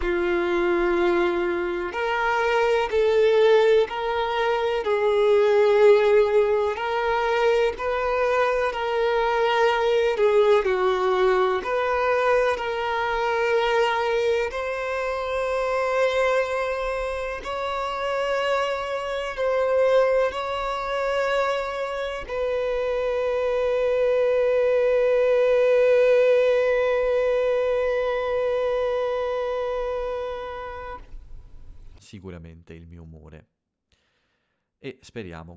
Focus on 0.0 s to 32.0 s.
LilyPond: \new Staff \with { instrumentName = "violin" } { \time 4/4 \tempo 4 = 62 f'2 ais'4 a'4 | ais'4 gis'2 ais'4 | b'4 ais'4. gis'8 fis'4 | b'4 ais'2 c''4~ |
c''2 cis''2 | c''4 cis''2 b'4~ | b'1~ | b'1 | }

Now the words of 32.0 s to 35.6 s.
sicuramente il mio umore. E speriamo